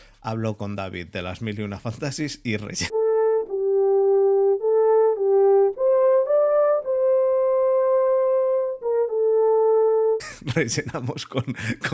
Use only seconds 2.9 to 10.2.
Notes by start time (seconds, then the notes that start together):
2.90 A4
3.49 G4
4.60 A4
5.16 G4
5.76 C5
6.26 D5
6.84 C5
8.81 A#4
9.08 A4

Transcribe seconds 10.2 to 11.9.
rellenamos con,